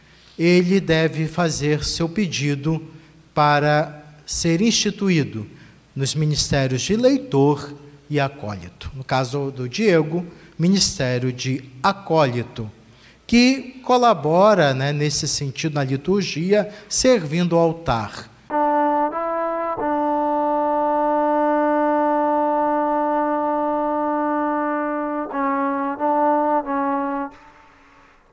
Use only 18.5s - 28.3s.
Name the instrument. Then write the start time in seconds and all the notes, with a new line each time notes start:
trombone
18.50 D4
19.11 E4
19.79 D4
25.32 C#4
25.98 D4
26.64 C#4